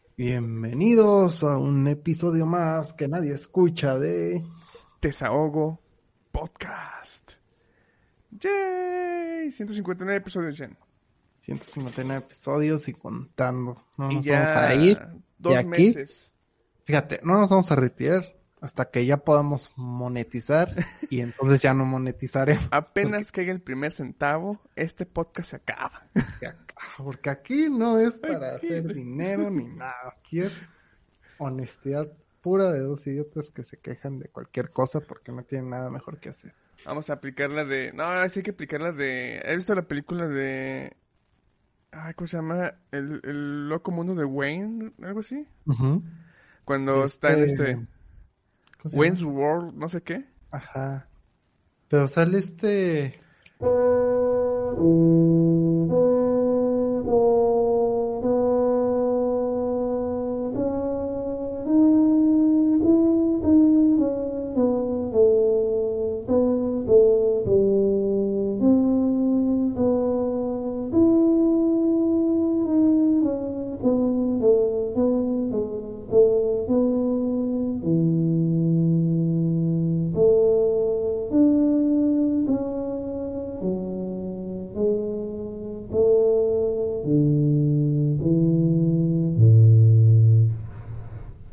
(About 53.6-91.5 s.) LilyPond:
\new Staff \with { instrumentName = "tuba" } { \time 4/4 \tempo 4 = 52 b4 e4 b4 ais4 | b2 cis'4 dis'4 | e'8 dis'8 cis'8 b8 a4 b8 a8 | g4 c'4 b4 e'4~ |
e'8 dis'8 cis'8 b8 a8 b8 gis8 a8 | b4 e2 a4 | d'4 cis'4 fis4 gis4 | a4 d4 e4 a,4 | }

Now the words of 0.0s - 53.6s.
Bienvenidos a un episodio más que nadie escucha de... Desahogo Podcast. Yay, 159 episodios, Jen. 159 episodios y contando. No y nos ya vamos a ir. dos aquí. meses. Fíjate, no nos vamos a retirar hasta que ya podamos monetizar y entonces ya no monetizaremos. Apenas caiga el primer centavo, este podcast se acaba. Porque acá- Porque aquí no es para Aquí, hacer dinero ni nada. Aquí es honestidad pura de dos idiotas que se quejan de cualquier cosa porque no tienen nada mejor que hacer. Vamos a aplicar la de... No, sí hay que aplicar la de... ¿Has visto la película de... Ay, ¿cómo se llama? El, el loco mundo de Wayne, algo así. Cuando está en este... Wayne's World, no sé qué. Ajá. Pero sale este